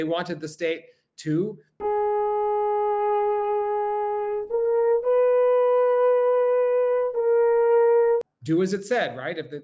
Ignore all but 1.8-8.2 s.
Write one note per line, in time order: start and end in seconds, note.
1.80 4.48 G#4
4.49 5.03 A#4
5.03 7.14 B4
7.14 8.21 A#4